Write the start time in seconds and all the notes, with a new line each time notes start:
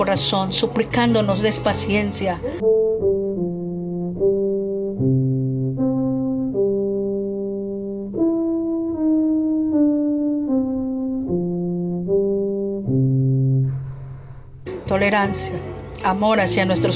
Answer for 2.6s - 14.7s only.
2.60 A3
3.00 G3
3.36 F3
4.18 G3
4.98 C3
5.77 C4
6.53 G3
8.17 E4
8.93 D#4
9.71 D4
10.47 C4
11.28 F3
12.06 G3
12.87 C3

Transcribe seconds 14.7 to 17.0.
tolerancia, amor hacia nuestros